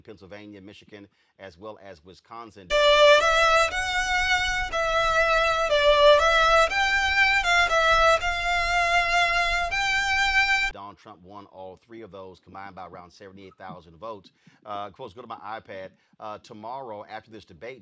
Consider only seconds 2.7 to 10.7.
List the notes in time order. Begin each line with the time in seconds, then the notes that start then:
2.70 D5
3.20 E5
3.70 F#5
4.71 E5
5.69 D5
6.19 E5
6.69 G5
7.43 F5
7.69 E5
8.20 F5
9.70 G5